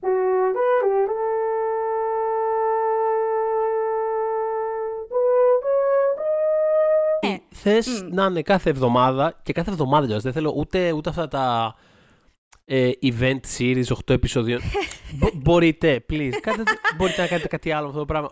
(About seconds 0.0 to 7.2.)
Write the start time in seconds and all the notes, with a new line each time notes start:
0.02 F#4
0.54 B4
0.81 G4
1.07 A4
5.10 B4
5.62 C#5
6.17 D#5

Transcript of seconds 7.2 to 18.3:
ότι θες Μμ. να είναι κάθε εβδομάδα και κάθε εβδομάδα κιόλας. Δεν θέλω ούτε, ούτε αυτά τα ε, event series 8 επεισοδίων. Μπο- μπορείτε, please. Κάντε, μπορείτε να κάνετε κάτι άλλο με αυτό το πράγμα.